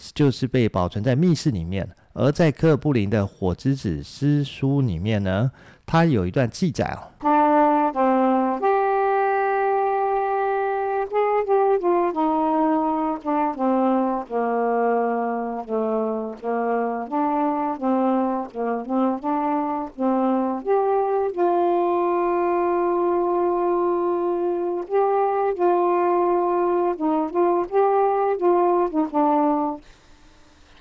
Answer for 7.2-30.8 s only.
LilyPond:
\new Staff \with { instrumentName = "saxophone" } { \time 4/4 \tempo 4 = 85 d'4 c'4 g'2~ | g'4. gis'8 g'8 f'8 dis'4~ | dis'8 d'8 c'4 ais2 | a4 ais4 d'4 c'4 |
ais8 c'8 d'4 c'4 g'4 | f'1~ | f'4 g'4 f'2 | dis'8 f'8 g'4 f'8. dis'16 d'4 | }